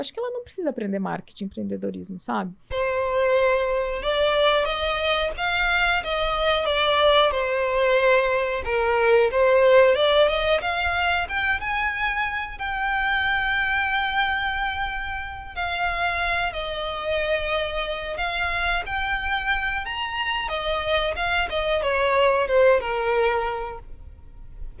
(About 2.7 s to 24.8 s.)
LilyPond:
\new Staff \with { instrumentName = "violin" } { \time 4/4 \tempo 4 = 91 c''2 d''4 dis''4 | f''4 dis''4 d''4 c''4~ | c''4 ais'4 c''4 d''8 dis''8 | f''4 g''8 gis''4. g''4~ |
g''2.~ g''8 f''8~ | f''4 dis''2~ dis''8 f''8~ | f''8 g''4. ais''4 dis''4 | f''8 dis''8 cis''4 c''8 ais'4. | }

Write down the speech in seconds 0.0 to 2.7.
Acho que ela não precisa aprender marketing, empreendedorismo, sabe?